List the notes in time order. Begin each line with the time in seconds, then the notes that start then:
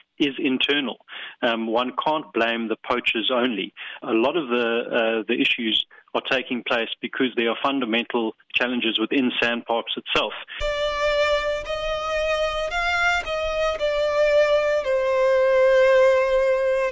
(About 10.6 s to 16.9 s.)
10.60 D5
11.65 D#5
12.70 F5
13.25 D#5
13.79 D5
14.83 C5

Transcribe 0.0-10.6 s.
is internal. Um, one can't blame the poachers only. A lot of the uh, the issues are taking place because there are fundamental challenges within Sandparks itself.